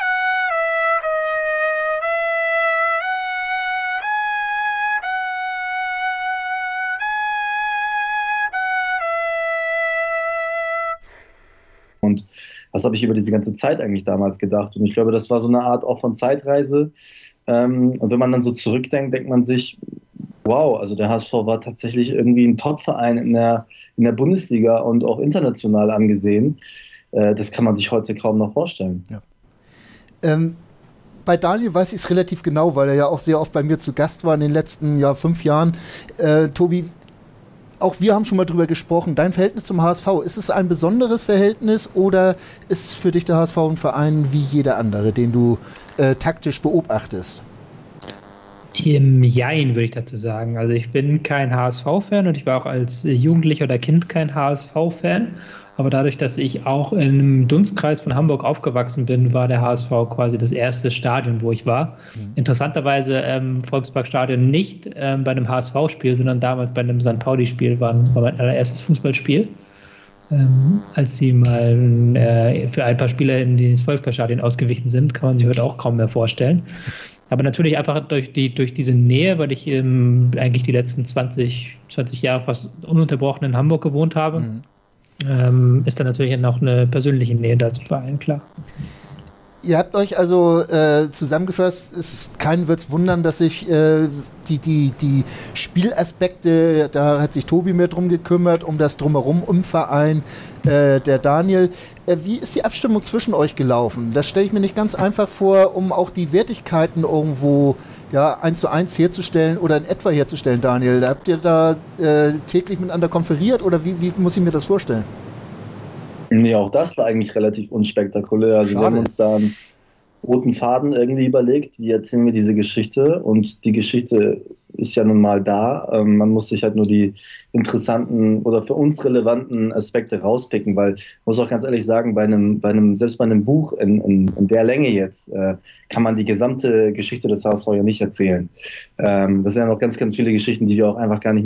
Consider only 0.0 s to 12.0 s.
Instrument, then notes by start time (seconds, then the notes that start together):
trumpet
0.00 F#5
0.50 E5
1.02 D#5
2.00 E5
3.00 F#5
4.01 G#5
5.02 F#5
6.99 G#5
8.52 F#5
9.00 E5